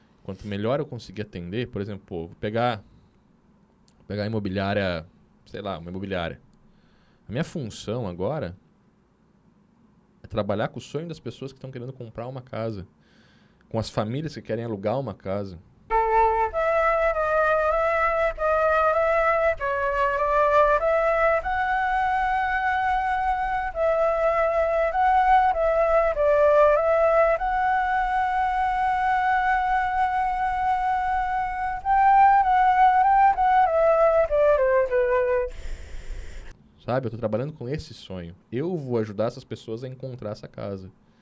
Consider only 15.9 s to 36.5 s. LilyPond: \new Staff \with { instrumentName = "flute" } { \time 4/4 \tempo 4 = 98 a'4 e''4 dis''4 e''4 | dis''4 e''4 cis''4 d''4 | e''4 fis''2.~ | fis''8. e''2 fis''4 e''16~ |
e''8. d''4 e''4 fis''4~ fis''16~ | fis''1~ | fis''2 g''4 fis''4 | g''8 fis''8 e''4 d''8 c''8 b'4 | }